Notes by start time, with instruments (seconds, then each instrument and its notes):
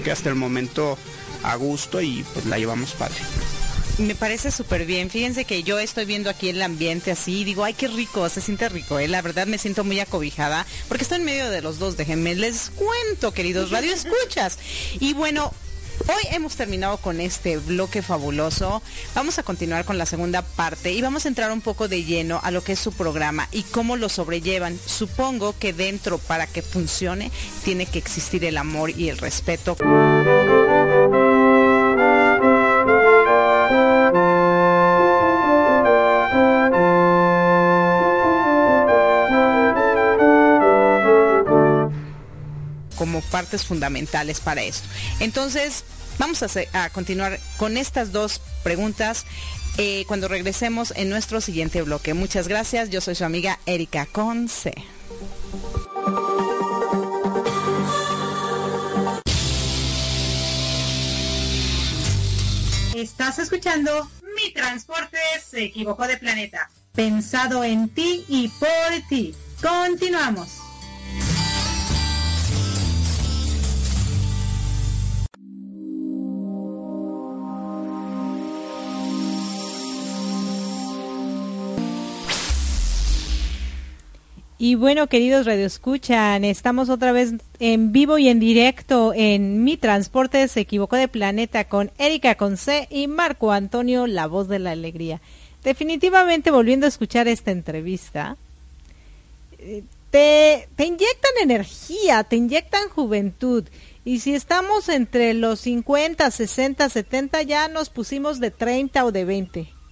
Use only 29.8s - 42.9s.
29.80 tuba D3, trombone A3, horn F#4, trumpet D5
30.23 tuba G3, trombone B3, horn G4
30.47 tuba A3, trombone C4
30.66 tuba B3, trombone D4
30.88 tuba G3, trombone B3
31.09 trombone C4, tuba C4, trumpet E5
31.94 tuba B3, trombone D4, trumpet F5
32.38 trombone C4, tuba C4, trumpet E5
32.85 tuba A3, horn A4, trumpet F5
33.04 trombone F4
33.25 tuba A#3, horn D5, trumpet G5
33.68 tuba C4, trombone E4, horn C5
34.10 tuba F3, trombone F4, trumpet A5
34.98 tuba F4
35.20 tuba E4
35.41 tuba D4, horn D5
35.67 tuba C4
35.84 tuba A#3, trumpet G5
36.29 tuba C4, trombone E4, horn C5
36.71 tuba F3, trombone F4, trumpet A5
37.99 tuba F4
38.22 tuba E4
38.43 tuba D4, horn D5
38.66 tuba C4
38.87 tuba A#3, trumpet G5
39.27 tuba C4, trombone E4
39.34 horn C5
39.53 horn A#4
39.73 tuba C#4, horn A4, trumpet A5
39.95 trumpet G5
40.17 trombone D4, tuba D4, trumpet F#5
40.60 tuba G3, horn B4, trumpet E5
41.01 tuba A3, trombone C#4, horn A4
41.28 horn G4
41.45 tuba D3, trombone A3, horn F#4, trumpet D5